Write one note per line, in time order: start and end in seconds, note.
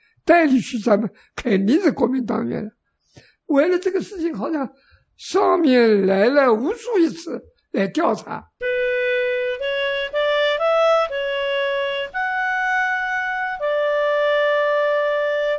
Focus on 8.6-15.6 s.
8.61 9.60 B4
9.60 10.10 C#5
10.12 10.58 D5
10.58 11.08 E5
11.09 12.09 C#5
12.13 13.59 F#5
13.59 15.59 D5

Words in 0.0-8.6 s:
代理区长们，肯定是国民党员。为了这个事情，好像上面来了无数一次来调查。